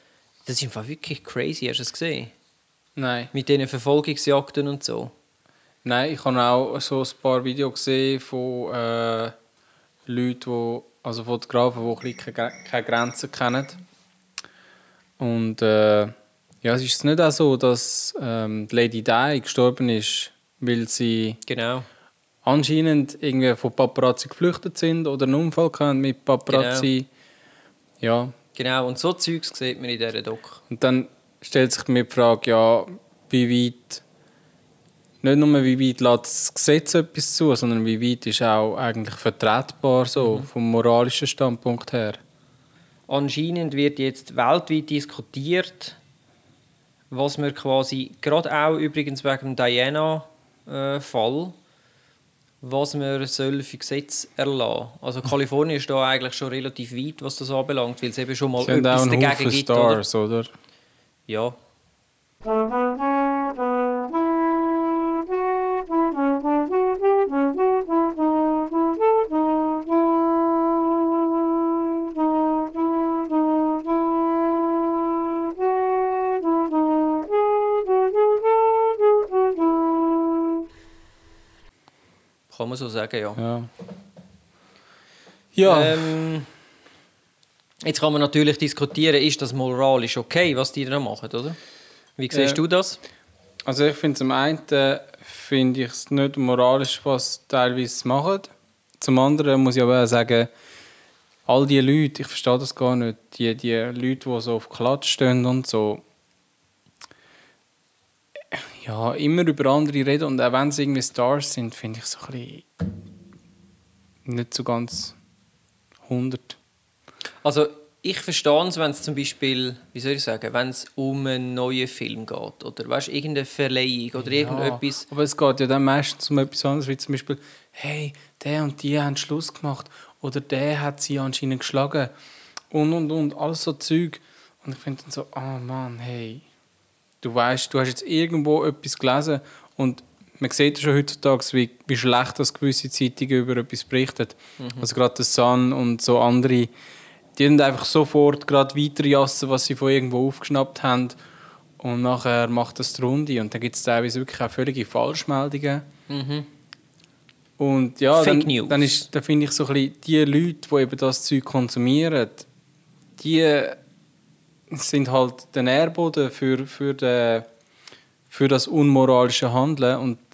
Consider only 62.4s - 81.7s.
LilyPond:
\new Staff \with { instrumentName = "saxophone" } { \time 4/4 \tempo 4 = 105 a8 b8 cis'4 b4 e'4~ | e'4 fis'4 e'8 cis'8 d'8 fis'8 | g'8 cis'8 fis'8 e'8 dis'4 e'8 a'8 | dis'4 e'2.~ |
e'4 dis'4 e'4 dis'4 | e'2. fis'4~ | fis'8 e'8 dis'4 gis'4 fis'8 gis'8 | a'4 gis'8 fis'8 e'2 | }